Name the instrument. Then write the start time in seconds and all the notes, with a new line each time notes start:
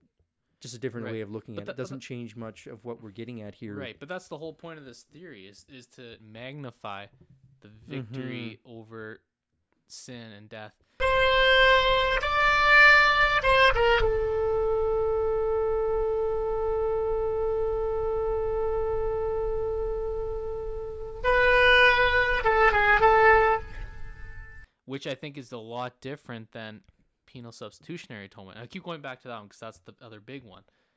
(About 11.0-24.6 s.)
oboe
11.00 C5
12.21 D5
13.42 C5
13.75 A#4
14.01 A4
21.23 B4
22.44 A4
22.72 G#4
23.00 A4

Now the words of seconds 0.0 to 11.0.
Just a different Right. way of looking But at that- it. Doesn't that- change much of what we're getting at here. Right, but that's the whole point of this theory is is to magnify the victory Mm-hmm. over sin and death,